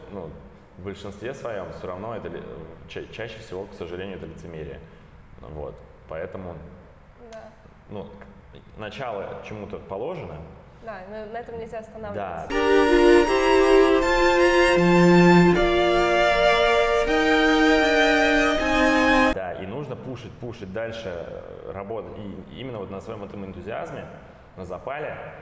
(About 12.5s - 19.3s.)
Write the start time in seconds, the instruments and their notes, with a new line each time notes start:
12.50 cello D4, viola G4, violin A#4 A#5
12.88 viola F4
13.27 cello E4, viola G4, violin C5
14.01 cello F4, viola F4, violin A5
14.39 violin A#5
14.76 cello F3, violin A5
15.54 cello A#3, violin D5 F5
16.28 viola A#4
17.06 cello D#4, violin D#5 G5
17.80 cello D4
18.57 cello C4, viola D#4, violin G#5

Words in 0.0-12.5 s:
ну, в большинстве своем все равно это ча- чаще всего, к сожалению, это лицемерие. Вот. Поэтому, Да. ну, начало чему-то положено, Да, на, на этом нельзя да, останавливаться.